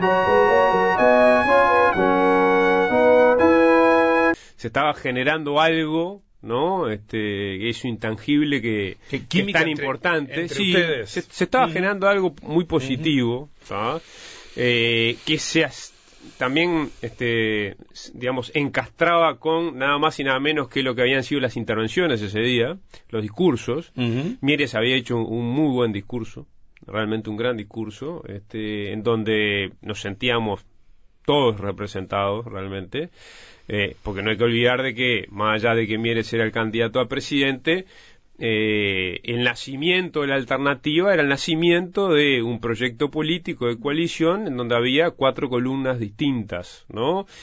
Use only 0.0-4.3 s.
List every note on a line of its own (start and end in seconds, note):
0.00 0.24 F#3
0.00 1.46 F#4
0.00 0.26 C#5
0.00 0.97 A#5
0.26 0.48 G#3
0.26 0.47 B4
0.47 0.71 A#3
0.47 0.70 C#5
0.70 0.95 F#3
0.70 0.94 A#4
0.95 1.44 B3
0.95 1.43 D#5
0.95 1.92 G#5
1.44 1.92 C#4
1.44 1.96 F4
1.44 1.68 C#5
1.68 1.92 B4
1.92 2.89 F#3
1.92 2.89 C#4
1.92 2.92 A#4
1.92 3.37 F#5
2.89 3.37 B3
2.89 3.37 D#4
2.89 4.34 B4
3.38 4.34 E4
3.38 4.34 G#5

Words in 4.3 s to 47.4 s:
se estaba generando algo ¿no? Este, eso intangible que, que es tan importante. sí, se, estaba generando algo muy positivo, eh, que se, también, este, digamos, encastraba con nada más y nada menos que lo que habían sido las intervenciones ese día, los discursos. Mieres había hecho un, muy buen discurso, realmente un gran discurso, este, en donde nos sentíamos todos representados realmente, eh, porque no hay que olvidar de que, más allá de que Mieres era el candidato a presidente, eh, el nacimiento de la alternativa era el nacimiento de un proyecto político de coalición en donde había cuatro columnas distintas, ¿no?